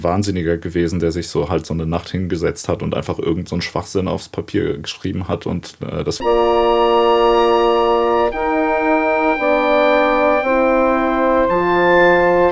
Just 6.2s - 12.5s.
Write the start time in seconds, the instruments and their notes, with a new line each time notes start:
6.20 bassoon A#3, horn F4, saxophone D5, oboe A#5
8.31 bassoon D#4, horn D#4, saxophone A#4, oboe G5
9.35 bassoon B3, horn D4, saxophone D5
10.41 bassoon C4, horn E4, saxophone C5
11.49 bassoon F3, horn F4, oboe A5